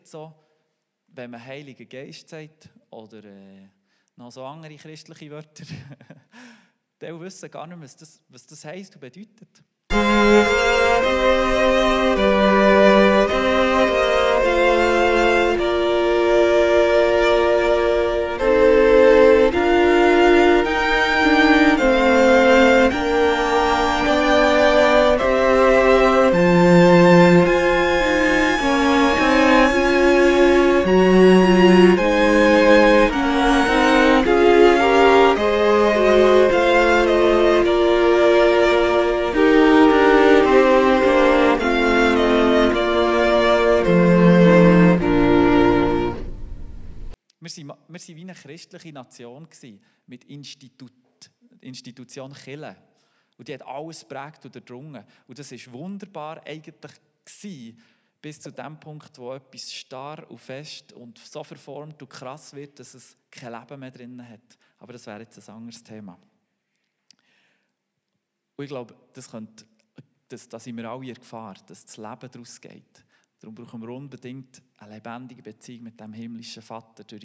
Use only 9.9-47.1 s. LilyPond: <<
  \new Staff \with { instrumentName = "violin" } { \time 4/4 \tempo 4 = 53 f''4 dis''4 d''4 dis''4 | f''4 d''2~ d''8 c''8~ | c''8 f''4 g''4 f''4 g''8~ | g''4. e''4 a''4 gis''8~ |
gis''2~ gis''8 ais''4 gis''8~ | gis''8 fis''4 f''4 dis''4 f''8 | dis''8 d''4. ais'4 c''4 | f''8 dis''8 d''4 c''4 ais'4 | }
  \new Staff \with { instrumentName = "violin" } { \time 4/4 c''2 b'4 c''4~ | c''4 ais'2~ ais'8 a'8~ | a'8 ais'2 c''4 ais'8~ | ais'8 d''4 c''2~ c''8~ |
c''8 cis''2. c''8~ | c''8 ais'4 gis'8 ais'8 c''4.~ | c''8 ais'4. g'2 | f'2~ f'8 dis'8 d'4 | }
  \new Staff \with { instrumentName = "viola" } { \time 4/4 gis'4 g'2. | f'2.~ f'8 dis'8~ | dis'8 f'4 dis'8 d'8 c'4 d'8~ | d'4. g'4 f'4. |
dis'8 cis'8 dis'8 f'4 fis'8 f'8 dis'8~ | dis'8 cis'8 dis'8 f'8 g'8 gis'8 fis'8 f'8~ | f'2 dis'4. d'8 | c'4 ais4 a4 f4 | }
  \new Staff \with { instrumentName = "cello" } { \time 4/4 gis8 ais8 c'4 g4 c'8 ais8 | a4 ais2~ ais8 c'8~ | c'8 d'4 dis'4 a4 ais8~ | ais8 b4 c'4 f4 f'8~ |
f'8 ais8 c'8 cis'4 fis4 gis8~ | gis8 ais8 c'8 cis'4 gis4 a8~ | a8 ais4. dis'8 d'8 c'8 ais8 | a4 ais4 f4 ais,4 | }
>>